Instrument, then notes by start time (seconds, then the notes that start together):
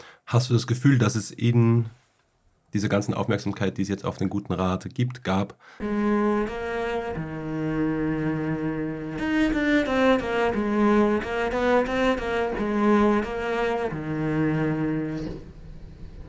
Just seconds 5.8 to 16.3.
cello
5.80 G#3
6.47 A#3
7.16 D#3
9.18 D#4
9.53 D4
9.86 C4
10.19 A#3
10.54 G#3
11.22 A#3
11.52 B3
11.86 C4
12.18 A#3
12.58 G#3
13.23 A#3
13.91 D#3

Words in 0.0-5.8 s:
Hast du das Gefühl, dass es in dieser ganzen Aufmerksamkeit, die es jetzt auf den guten Rat gibt, gab,